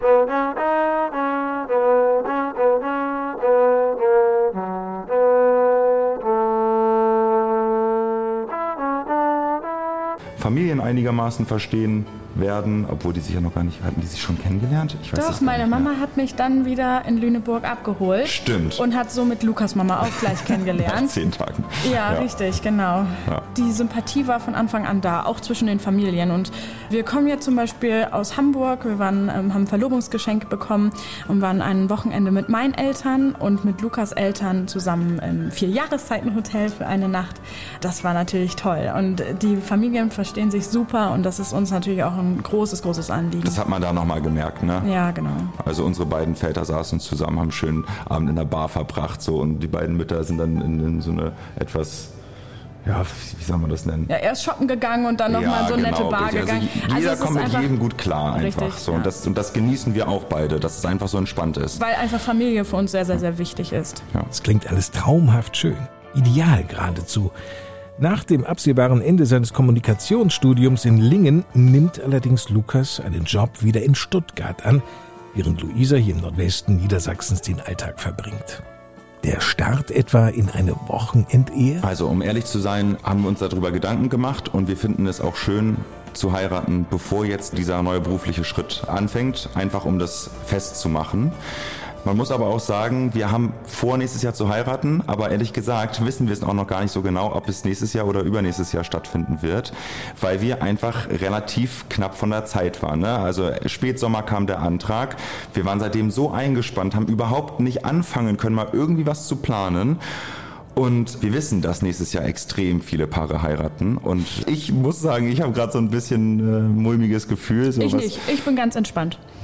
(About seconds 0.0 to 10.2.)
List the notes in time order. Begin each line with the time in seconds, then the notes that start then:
0.01 B3
0.27 C#4
0.57 D#4
1.11 C#4
1.67 B3
2.26 C#4
2.57 B3
2.80 C#4
3.41 B3
3.97 A#3
4.53 F#3
5.07 B3
6.21 A3
8.51 E4
8.77 C#4
9.07 D4
9.62 E4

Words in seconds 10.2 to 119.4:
Familien einigermaßen verstehen werden, obwohl die sich ja noch gar nicht hatten, die sich schon kennengelernt. Ich weiß Doch, meine mehr. Mama hat mich dann wieder in Lüneburg abgeholt. Stimmt. Und hat somit Lukas Mama auch gleich Nach kennengelernt. zehn Tagen. Ja, richtig, genau. Ja. Die Sympathie war von Anfang an da, auch zwischen den Familien. Und wir kommen jetzt zum Beispiel aus Hamburg. Wir waren, ähm, haben ein Verlobungsgeschenk bekommen und waren ein Wochenende mit meinen Eltern und mit Lukas Eltern zusammen im Vier-Jahreszeiten-Hotel für eine Nacht. Das war natürlich toll. Und die Familien verstehen sich super und das ist uns natürlich auch ein großes, großes Anliegen. Das hat man da nochmal gemerkt, ne? Ja, genau. Also unsere beiden Väter saßen zusammen, haben einen schönen Abend in der Bar verbracht so und die beiden Mütter sind dann in, in so eine etwas, ja, wie soll man das nennen? Ja, er ist shoppen gegangen und dann nochmal so eine nette Bar richtig. gegangen. Also jeder ist kommt mit jedem gut klar einfach Richtig, so ja. und das und das genießen wir auch beide, dass es einfach so entspannt ist. Weil einfach Familie für uns sehr, sehr, sehr wichtig ist. es klingt alles traumhaft schön, ideal geradezu. Nach dem absehbaren Ende seines Kommunikationsstudiums in Lingen nimmt allerdings Lukas einen Job wieder in Stuttgart an, während Luisa hier im Nordwesten Niedersachsens den Alltag verbringt. Der Start etwa in eine Wochenendehe? Also um ehrlich zu sein, haben wir uns darüber Gedanken gemacht und wir finden es auch schön zu heiraten, bevor jetzt dieser neue berufliche Schritt anfängt, einfach um das festzumachen. Man muss aber auch sagen, wir haben vor, nächstes Jahr zu heiraten, aber ehrlich gesagt wissen wir es auch noch gar nicht so genau, ob es nächstes Jahr oder übernächstes Jahr stattfinden wird, weil wir einfach relativ knapp von der Zeit waren. Ne? Also Spätsommer kam der Antrag, wir waren seitdem so eingespannt, haben überhaupt nicht anfangen können, mal irgendwie was zu planen. Und wir wissen, dass nächstes Jahr extrem viele Paare heiraten. Und ich muss sagen, ich habe gerade so ein bisschen äh, mulmiges Gefühl. So Ich was- nicht. Ich bin ganz entspannt.